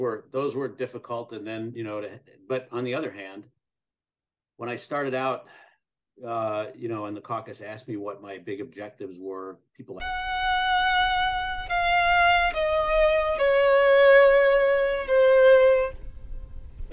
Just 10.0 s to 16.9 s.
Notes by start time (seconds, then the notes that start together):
10.00 F#5
11.69 F5
12.54 D#5
13.38 C#5
15.07 C5